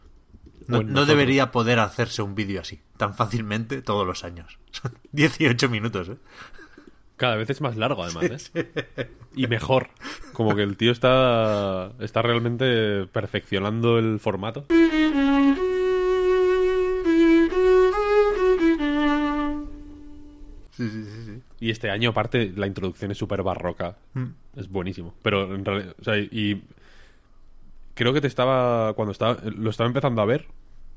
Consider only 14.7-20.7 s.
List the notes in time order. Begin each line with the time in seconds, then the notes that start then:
14.70 E4
14.89 D#4
15.11 C#4
15.56 F#4
17.04 E4
17.51 F#4
17.92 G#4
18.36 F#4
18.59 E4
18.78 D4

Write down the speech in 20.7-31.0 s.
Sí, sí, sí, sí. Y este año, aparte, la introducción es súper barroca. Mm. Es buenísimo. Pero en realidad, o sea, y creo que te estaba, cuando estaba, lo estaba empezando a ver,